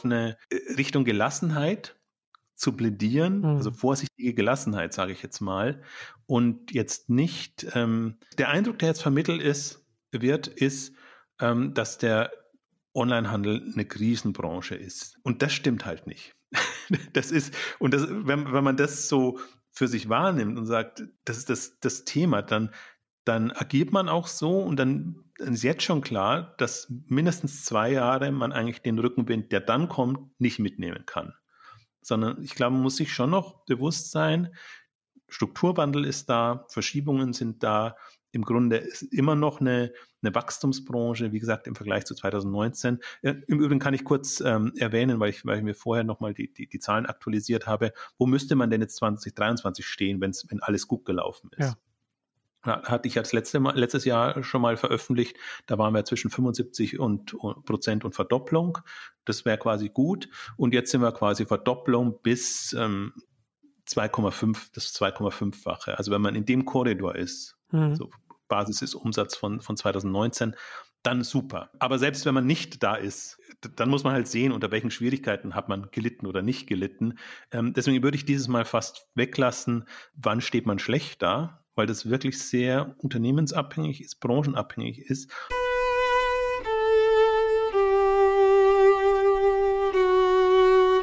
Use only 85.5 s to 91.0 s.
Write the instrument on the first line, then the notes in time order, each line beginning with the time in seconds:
violin
85.50 B4
86.64 A4
87.72 G4
89.93 F#4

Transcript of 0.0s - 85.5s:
eine Richtung Gelassenheit zu plädieren, mhm. also vorsichtige Gelassenheit, sage ich jetzt mal. Und jetzt nicht, ähm, der Eindruck, der jetzt vermittelt ist, wird, ist, ähm, dass der Onlinehandel eine Krisenbranche ist. Und das stimmt halt nicht. das ist, und das, wenn, wenn man das so für sich wahrnimmt und sagt, das ist das, das Thema, dann, dann agiert man auch so und dann ist jetzt schon klar, dass mindestens zwei Jahre man eigentlich den Rückenwind, der dann kommt, nicht mitnehmen kann. Sondern ich glaube, man muss sich schon noch bewusst sein, Strukturwandel ist da, Verschiebungen sind da, im Grunde ist immer noch eine, eine Wachstumsbranche, wie gesagt, im Vergleich zu 2019. Im Übrigen kann ich kurz ähm, erwähnen, weil ich, weil ich mir vorher nochmal die, die, die Zahlen aktualisiert habe, wo müsste man denn jetzt 2023 stehen, wenn's, wenn alles gut gelaufen ist? Ja. Hatte ich als letzte Mal, letztes Jahr schon mal veröffentlicht, da waren wir zwischen 75 und, und Prozent und Verdopplung. Das wäre quasi gut. Und jetzt sind wir quasi Verdopplung bis ähm, 2,5, das 2,5-fache. Also wenn man in dem Korridor ist, mhm. so Basis ist Umsatz von, von 2019, dann super. Aber selbst wenn man nicht da ist, dann muss man halt sehen, unter welchen Schwierigkeiten hat man gelitten oder nicht gelitten. Ähm, deswegen würde ich dieses Mal fast weglassen, wann steht man schlecht da, weil das wirklich sehr unternehmensabhängig ist, branchenabhängig ist.